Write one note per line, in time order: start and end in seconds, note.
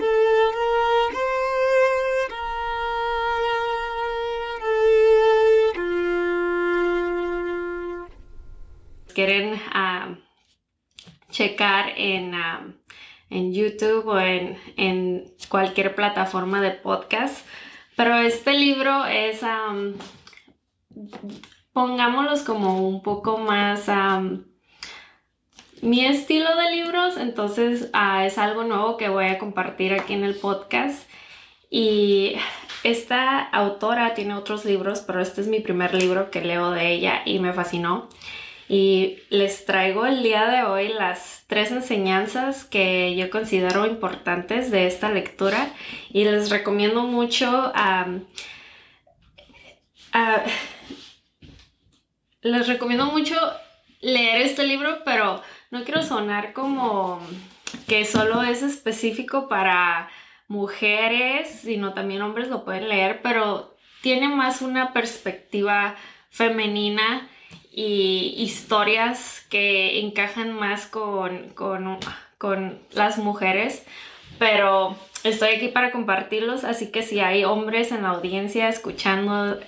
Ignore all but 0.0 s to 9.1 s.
0.00 0.52 A4
0.52 1.10 A#4
1.13 2.29 C5
2.29 4.59 A#4
4.59 5.75 A4
5.75 8.06 F4